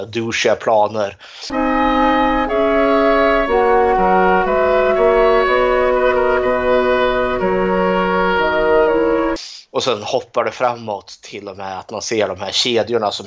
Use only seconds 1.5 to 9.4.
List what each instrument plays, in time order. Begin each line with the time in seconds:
1.50 bassoon C4, clarinet D#4, oboe D#5, flute G#5
2.46 bassoon C#4, clarinet G#4, oboe C#5, flute E5
3.47 bassoon A#3, clarinet F#4, flute F#5
3.96 bassoon F#3, oboe A#4
4.45 bassoon G#3, oboe B4, flute E5
4.94 bassoon A#3, oboe C#5
5.45 bassoon B3, flute D#5
5.94 oboe B4
6.14 oboe A#4
6.42 bassoon B2, oboe B4
7.39 bassoon F#3, oboe A#4, flute C#5
8.37 bassoon D#3, flute D#5
8.87 clarinet E4, flute C#5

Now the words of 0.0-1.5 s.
douchiga planer.